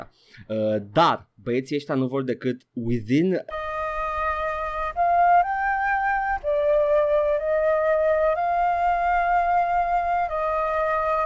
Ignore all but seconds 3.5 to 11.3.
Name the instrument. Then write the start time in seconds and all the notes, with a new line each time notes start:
flute
3.50 D#5
4.95 F5
5.42 G5
6.43 D5
7.38 D#5
8.35 F5
10.28 D#5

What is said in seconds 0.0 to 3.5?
Uh, dar băieții ăștia nu vor decât within